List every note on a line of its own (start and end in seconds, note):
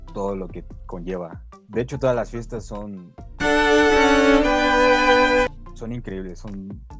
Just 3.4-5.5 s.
3.40 3.91 D4
3.40 5.47 D4
3.40 4.44 A4
3.40 4.42 F#5
3.95 4.42 C#4
4.42 5.46 B3
4.42 5.47 B4
4.42 5.47 G5